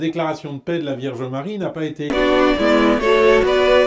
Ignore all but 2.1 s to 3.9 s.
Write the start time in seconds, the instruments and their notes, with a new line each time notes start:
2.10 cello B3, viola D4, violin F#4 D5
2.58 cello G#3, viola B3, violin E4
2.98 cello A3, viola F#4, violin A4 C#5
3.43 cello B3, violin B4 D5